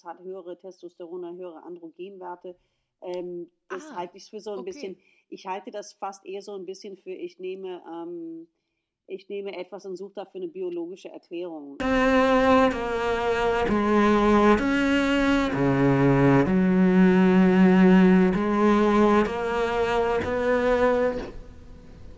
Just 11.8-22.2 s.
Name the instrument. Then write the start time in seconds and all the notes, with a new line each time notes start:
cello
11.80 C4
12.72 A#3
13.68 G#3
14.58 C#4
15.53 C#3
16.45 F#3
18.34 G#3
19.26 A#3
20.24 B3